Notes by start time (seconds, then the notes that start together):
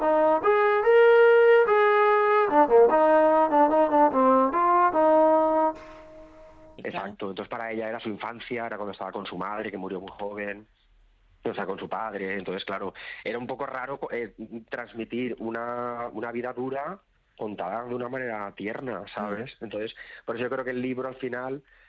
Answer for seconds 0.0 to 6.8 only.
0.00 D#4
0.43 G#4
0.83 A#4
1.66 G#4
2.49 D4
2.68 A#3
2.90 D#4
3.50 D4
3.69 D#4
3.90 D4
4.12 C4
4.52 F4
4.92 D#4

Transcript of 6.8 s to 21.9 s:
Exacto, entonces para ella era su infancia, era cuando estaba con su madre, que murió muy joven, o sea, con su padre, entonces claro, era un poco raro eh, transmitir una, una vida dura contada de una manera tierna, ¿sabes? Mm. Entonces, por eso yo creo que el libro al final...